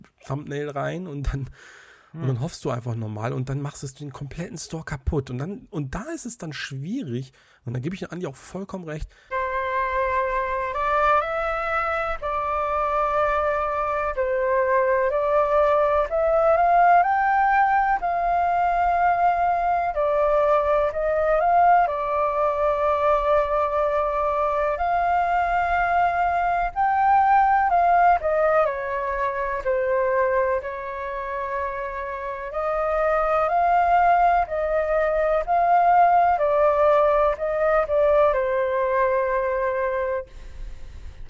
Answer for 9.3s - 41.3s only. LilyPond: \new Staff \with { instrumentName = "flute" } { \time 4/4 \tempo 4 = 62 c''4. d''8 e''4 d''4~ | d''4 c''4 d''4 e''8 f''8 | g''4 f''2 d''4 | dis''8 f''8 d''2. |
f''2 g''4 f''8 dis''8 | cis''4 c''4 cis''2 | dis''4 f''4 dis''4 f''4 | d''4 dis''8 d''8 c''2 | }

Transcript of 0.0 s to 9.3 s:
Thumbnail rein und dann hm. und dann hoffst du einfach normal und dann machst du den kompletten Store kaputt und dann und da ist es dann schwierig und da gebe ich Andi auch vollkommen recht,